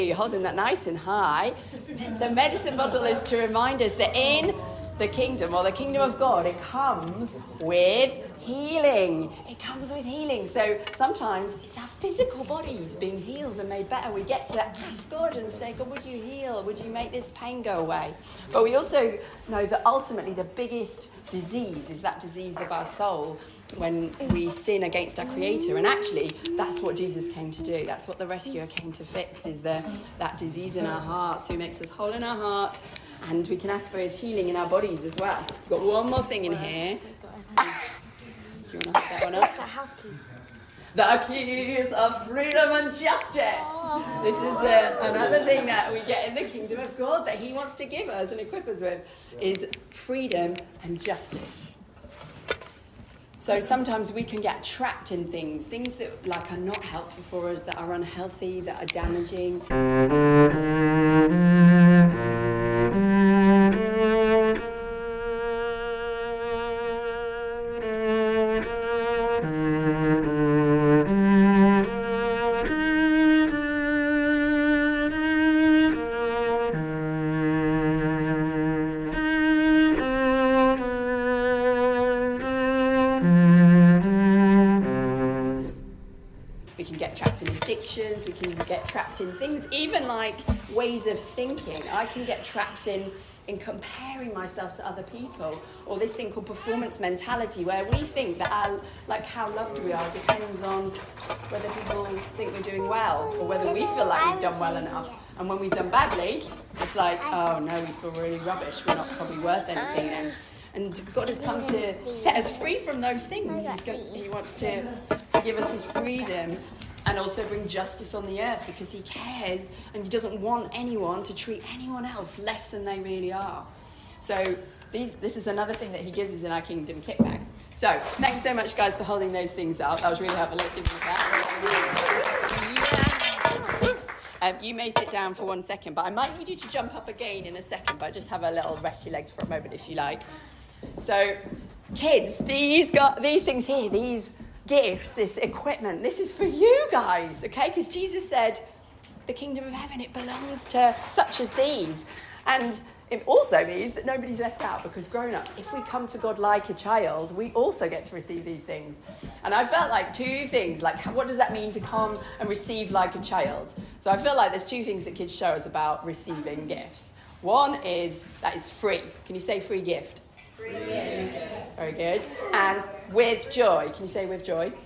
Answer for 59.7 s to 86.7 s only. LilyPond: \new Staff \with { instrumentName = "cello" } { \time 4/4 \tempo 4 = 74 c8 d8 dis4 f4 ais,4 | g4 a4 ais2~ | ais2 a4 ais4 | dis4 d4 g4 ais4 |
dis'4 d'2 dis'4 | ais4 dis2. | dis'4 c'4 b2 | c'4 f4 g4 c4 | }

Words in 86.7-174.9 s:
We can get trapped in addictions. We can get trapped in things, even like ways of thinking. I can get trapped in in comparing myself to other people, or this thing called performance mentality, where we think that our like how loved we are depends on whether people think we're doing well or whether we feel like we've done well enough. And when we've done badly, it's like, oh no, we feel really rubbish. We're not probably worth anything then. And God has come to set us free from those things. Got, he wants to, to give us His freedom and also bring justice on the earth because he cares and he doesn't want anyone to treat anyone else less than they really are. So these, this is another thing that he gives us in our kingdom kit bag. So thanks so much, guys, for holding those things up. That was really helpful. Let's give them that. Yeah. Um, you may sit down for one second, but I might need you to jump up again in a second. But just have a little rest your legs for a moment if you like. So, kids, these got these things here, these gifts, this equipment, this is for you guys, okay? Because Jesus said, the kingdom of heaven it belongs to such as these, and it also means that nobody's left out because grown ups, if we come to God like a child, we also get to receive these things. And I felt like two things like, what does that mean to come and receive like a child? So I feel like there's two things that kids show us about receiving gifts. One is that it's free. Can you say free gift? Free gift. Very good. And with joy. Can you say with joy?